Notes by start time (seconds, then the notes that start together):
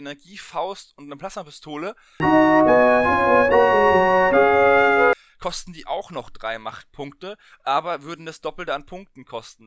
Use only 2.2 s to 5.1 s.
2.20 D#4 F#4 D#5 A#5
2.65 B3 G#5
3.04 C#4 F4 C#5
3.26 B3
3.50 A#3 F#4 A#5
3.70 G#3
3.91 F#3
4.30 C#4 G#4 F5
4.96 B4